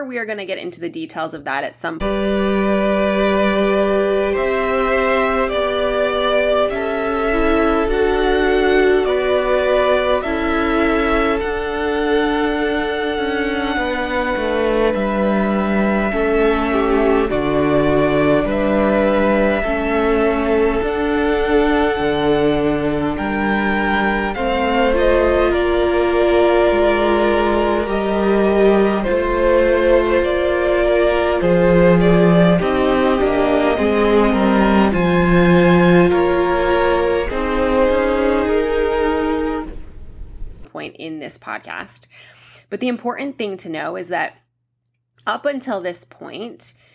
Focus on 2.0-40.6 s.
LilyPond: <<
  \new Staff \with { instrumentName = "violin" } { \time 4/4 \tempo 4 = 51 d''2 e''4 d''4 | e''4 fis''4 d''4 e''4 | fis''2. e''4~ | e''4 d''4 e''2 |
fis''2 g''4 f''8 dis''8 | d''2 dis''4 c''4 | d''4 c''8 d''8 dis''2 | gis''4 cis''4 c''4 ais'4 | }
  \new Staff \with { instrumentName = "violin" } { \time 4/4 b'2 c''4 d''4 | a'2 b'4 a'4~ | a'2 b'2 | a'8 g'8 fis'4 b'4 a'4~ |
a'2 ais'4 c''4 | ais'2. c''4~ | c''8 ais'8 gis'4 g'4 gis'8 ais'8 | c''4 ais'4 gis'2 | }
  \new Staff \with { instrumentName = "viola" } { \time 4/4 g'1~ | g'8 e'8 fis'2 e'4 | d'1 | cis'4 d'2 cis'4 |
d'2. c'8 f'8~ | f'2 g'4 f'4~ | f'2 dis'8 d'8 c'4 | f'2 dis'2 | }
  \new Staff \with { instrumentName = "cello" } { \time 4/4 g2 c'4 b4 | cis'4 d'4 b4 cis'4 | d'4. cis'8 b8 a8 g4 | a4 d4 g4 a4 |
d'4 d4 g4 a4 | ais4 gis4 g4 a4 | ais4 f4 c'8 ais8 gis8 g8 | f4 ais4 c'8 cis'8 dis'4 | }
>>